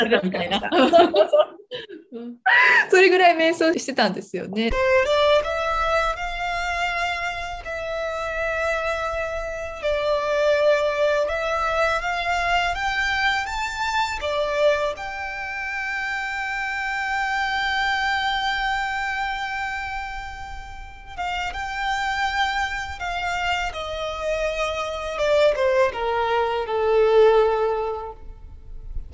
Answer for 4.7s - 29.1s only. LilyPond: \new Staff \with { instrumentName = "violin" } { \time 4/4 \tempo 4 = 82 c''8 d''8 e''4 f''2 | e''2. d''4~ | d''4 e''4 f''4 g''4 | a''4 d''4 g''2~ |
g''1~ | g''2~ g''8 f''8 g''4~ | g''4 f''4 dis''2 | d''8 c''8 ais'4 a'2 | }